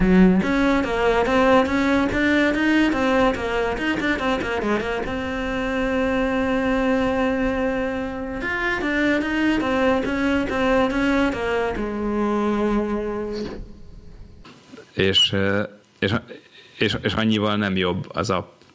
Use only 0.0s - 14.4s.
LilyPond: \new Staff \with { instrumentName = "cello" } { \time 4/4 \tempo 4 = 143 fis4 cis'4 ais4 c'4 | cis'4 d'4 dis'4 c'4 | ais4 dis'8 d'8 c'8 ais8 gis8 ais8 | c'1~ |
c'1 | f'4 d'4 dis'4 c'4 | cis'4 c'4 cis'4 ais4 | gis1 | }